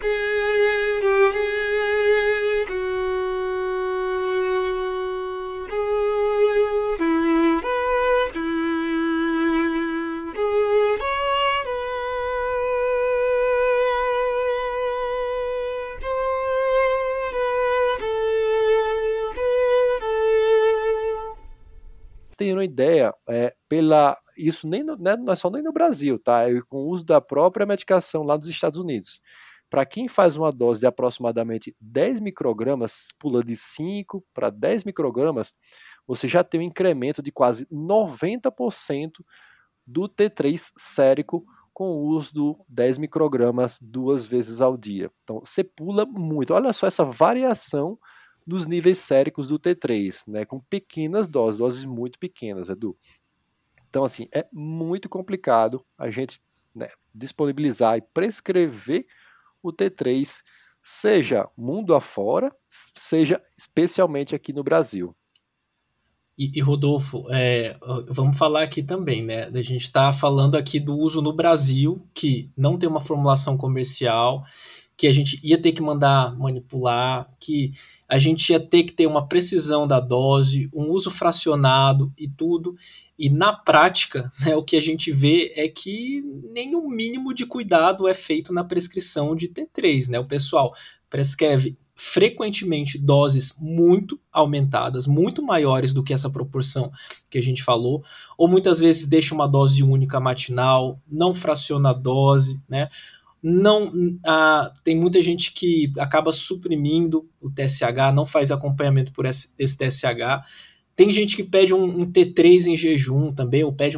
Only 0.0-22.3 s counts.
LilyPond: \new Staff \with { instrumentName = "violin" } { \time 4/4 \tempo 4 = 90 gis'4. g'8 gis'2 | fis'1~ | fis'8 gis'2 e'4 b'8~ | b'8 e'2. gis'8~ |
gis'8 cis''4 b'2~ b'8~ | b'1 | c''2 b'4 a'4~ | a'4 b'4 a'2 | }